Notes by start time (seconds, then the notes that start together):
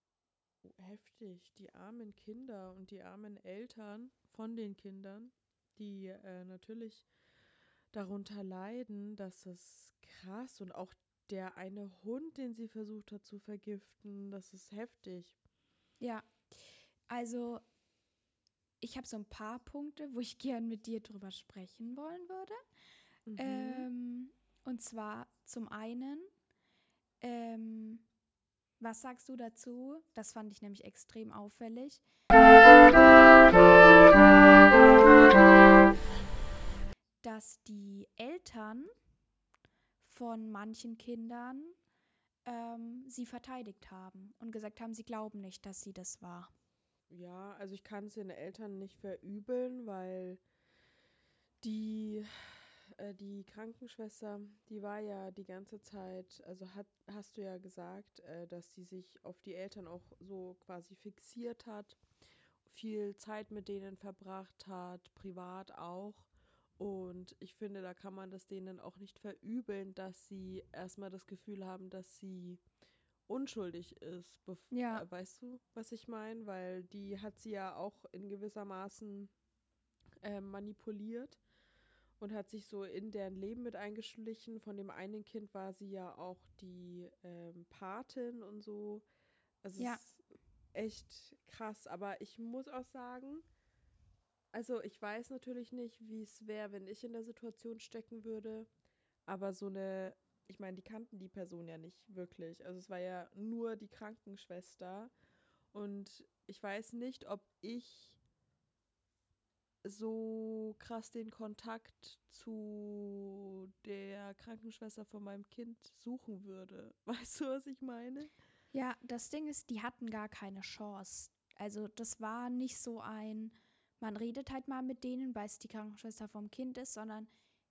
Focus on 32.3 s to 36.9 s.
32.30 A3 C4 A4 F5
32.62 B3 D4
32.91 C4 E4 G4 E5
33.51 F3 F4 A4 D5
33.82 E4
34.11 G3 D4 G4
34.70 A3 C4 C5
35.01 D4 F#4
35.32 G3 E4 G4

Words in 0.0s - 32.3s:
heftig. Die armen Kinder und die armen Eltern von den Kindern, die äh, natürlich darunter leiden, das ist krass. Und auch der eine Hund, den sie versucht hat zu vergiften, das ist heftig. Ja, also ich habe so ein paar Punkte, wo ich gern mit dir drüber sprechen wollen würde. Mhm. Ähm, und zwar zum einen, ähm, was sagst du dazu? Das fand ich nämlich extrem auffällig,